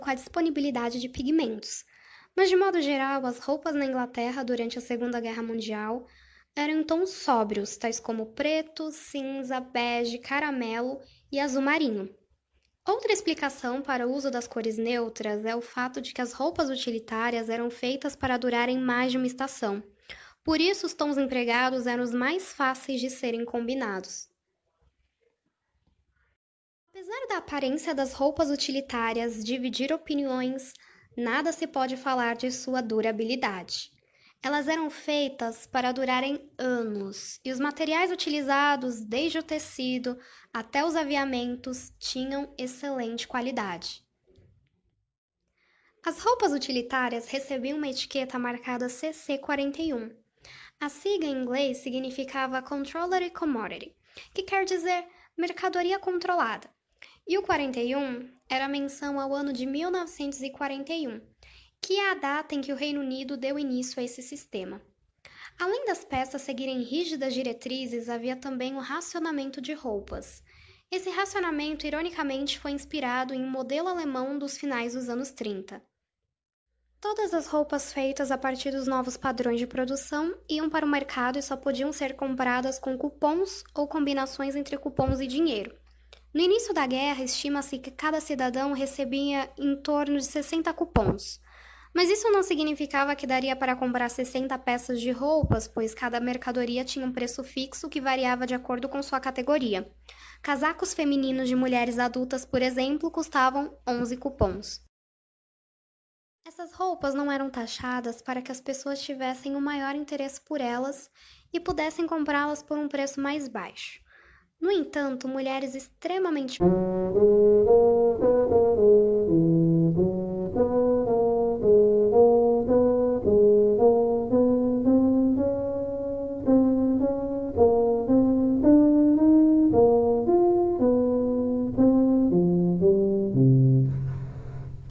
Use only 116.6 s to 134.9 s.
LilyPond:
\new Staff \with { instrumentName = "tuba" } { \time 4/4 \tempo 4 = 111 fis4 gis4 ais4 b8 ais8 | gis4 e4~ e16 fis4 b8.~ | b16 ais4 gis4 ais4 b8.~ | b16 gis4 ais4 b4 c'8.~ |
c'16 cis'2 c'4 cis'8.~ | cis'16 ais4 c'4 d'4 dis'8.~ | dis'16 ais4 f'4 b4.~ b16 | c'4 f4 g4 c4 | }